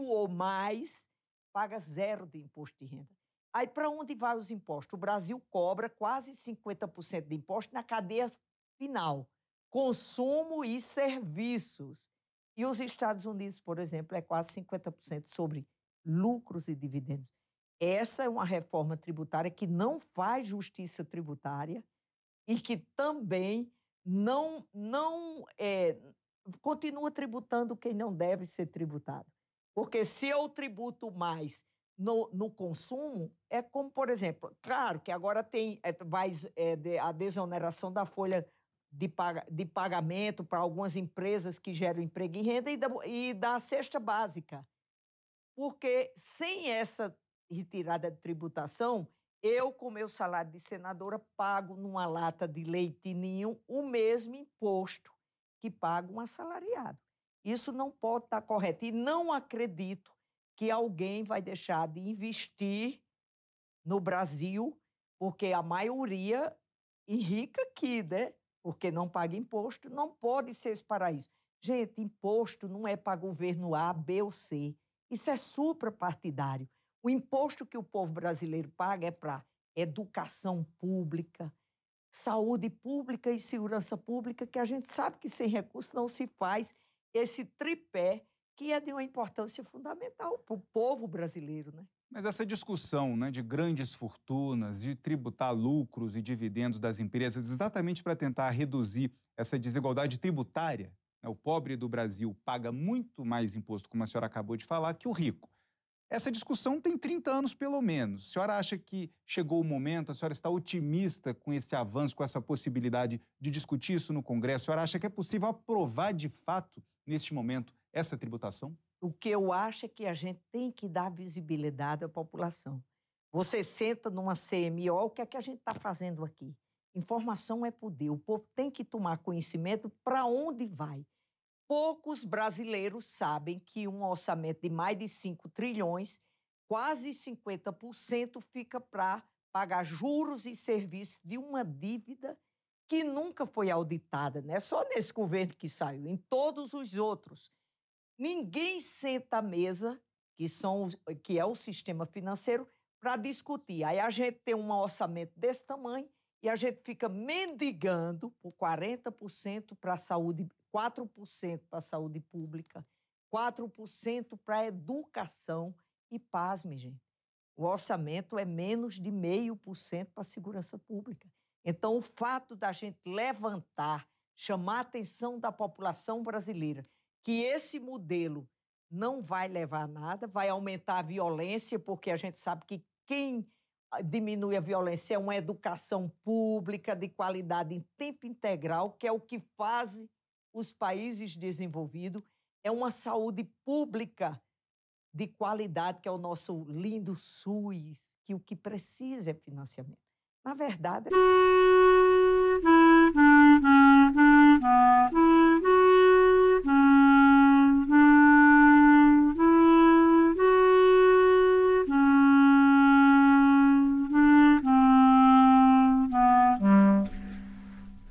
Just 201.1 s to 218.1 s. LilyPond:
\new Staff \with { instrumentName = "clarinet" } { \time 4/4 \tempo 4 = 120 fis'2. e'4 | d'4 cis'4 d'4 b4 | e'4 fis'2 cis'4~ | cis'4. d'2~ d'8~ |
d'8 e'2 fis'4.~ | fis'4. cis'2~ cis'8~ | cis'2 d'4 c'4~ | c'2 b4 g4 | }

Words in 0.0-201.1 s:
ou mais, paga zero de imposto de renda. Aí, para onde vai os impostos? O Brasil cobra quase 50% de imposto na cadeia final consumo e serviços. E os Estados Unidos, por exemplo, é quase 50% sobre lucros e dividendos. Essa é uma reforma tributária que não faz justiça tributária e que também não, não é, continua tributando quem não deve ser tributado. Porque se eu tributo mais no, no consumo, é como, por exemplo, claro que agora tem é, vai, é, a desoneração da folha de, de pagamento para algumas empresas que geram emprego e renda e da, e da cesta básica. Porque sem essa retirada de tributação, eu, com meu salário de senadora, pago numa lata de leite nenhum o mesmo imposto que paga um assalariado. Isso não pode estar correto. E não acredito que alguém vai deixar de investir no Brasil, porque a maioria enrica aqui, né? Porque não paga imposto, não pode ser esse paraíso. Gente, imposto não é para governo A, B ou C. Isso é suprapartidário. O imposto que o povo brasileiro paga é para educação pública, saúde pública e segurança pública, que a gente sabe que sem recursos não se faz esse tripé que é de uma importância fundamental para o povo brasileiro, né? Mas essa discussão né, de grandes fortunas, de tributar lucros e dividendos das empresas, exatamente para tentar reduzir essa desigualdade tributária, né, o pobre do Brasil paga muito mais imposto, como a senhora acabou de falar, que o rico. Essa discussão tem 30 anos pelo menos. A senhora acha que chegou o momento, a senhora está otimista com esse avanço, com essa possibilidade de discutir isso no Congresso? A senhora acha que é possível aprovar de fato, neste momento, essa tributação? O que eu acho é que a gente tem que dar visibilidade à população. Você senta numa CMO, o que é que a gente está fazendo aqui? Informação é poder. O povo tem que tomar conhecimento para onde vai. Poucos brasileiros sabem que um orçamento de mais de 5 trilhões, quase 50% fica para pagar juros e serviços de uma dívida que nunca foi auditada, não é só nesse governo que saiu, em todos os outros. Ninguém senta à mesa, que, são, que é o sistema financeiro, para discutir. Aí a gente tem um orçamento desse tamanho e a gente fica mendigando por 40% para a saúde 4% para a saúde pública, 4% para a educação e, pasme, gente, o orçamento é menos de 0,5% para a segurança pública. Então, o fato da gente levantar, chamar a atenção da população brasileira que esse modelo não vai levar a nada, vai aumentar a violência, porque a gente sabe que quem diminui a violência é uma educação pública de qualidade em tempo integral, que é o que faz os países desenvolvidos, é uma saúde pública de qualidade, que é o nosso lindo SUS, que o que precisa é financiamento. Na verdade,